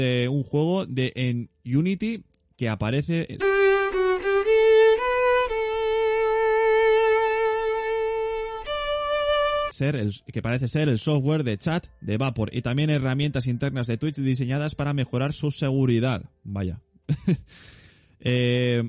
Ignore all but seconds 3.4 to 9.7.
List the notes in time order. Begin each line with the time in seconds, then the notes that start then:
3.40 G4
3.93 F#4
4.22 G4
4.45 A4
4.98 B4
5.48 A4
8.65 D5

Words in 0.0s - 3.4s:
de un juego de en Unity que aparece